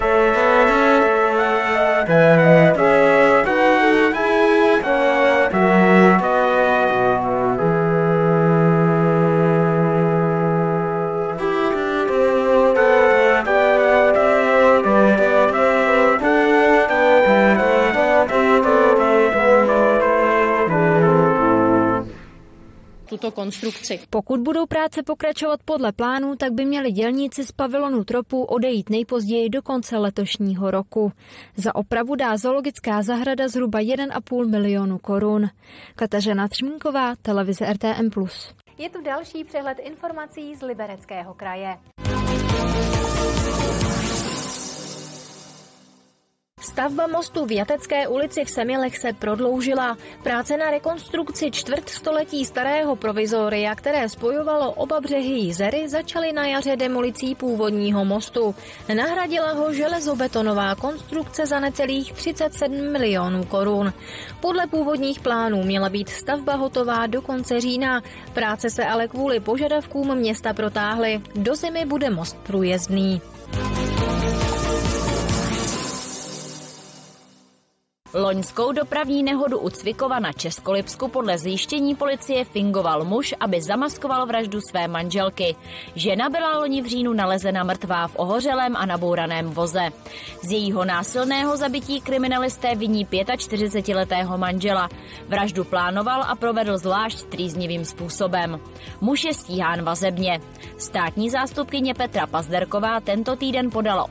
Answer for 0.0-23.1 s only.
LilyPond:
<<
  \new Staff \with { instrumentName = "trumpet" } { \time 4/4 \tempo 4 = 87 e''2 fis''4 gis''8 fis''8 | e''4 fis''4 gis''4 fis''4 | e''4 dis''4. e''4.~ | e''1~ |
e''2~ e''8 fis''4 g''8 | fis''8 e''4 d''4 e''4 fis''8~ | fis''8 g''4 fis''4 e''8 d''8 e''8~ | e''8 d''8 c''4 b'8 a'4. | }
  \new Staff \with { instrumentName = "horn" } { \time 4/4 cis''2~ cis''8 dis''8 e''8 dis''8 | cis''4 b'8 a'8 gis'4 cis''4 | ais'4 b'2.~ | b'1~ |
b'4. c''2 d''8~ | d''4 c''8 b'8 d''8 c''8 b'8 a'8~ | a'8 b'4 c''8 d''8 g'8 a'4 | b'4. a'8 gis'4 e'4 | }
  \new Staff \with { instrumentName = "trombone" } { \time 4/4 a'2. b'4 | gis'4 fis'4 e'4 cis'4 | fis'2. gis'4~ | gis'1~ |
gis'8 g'2 a'4 g'8~ | g'2.~ g'8 d'8~ | d'4 e'4 d'8 c'4. | b8 e'4. d'8 c'4. | }
  \new Staff \with { instrumentName = "cello" } { \time 4/4 a8 b8 cis'8 a4. e4 | cis'4 dis'4 e'4 ais4 | fis4 b4 b,4 e4~ | e1~ |
e8 e'8 d'8 c'4 b8 a8 b8~ | b8 c'4 g8 b8 c'4 d'8~ | d'8 b8 g8 a8 b8 c'8 b8 a8 | gis4 a4 e4 a,4 | }
>>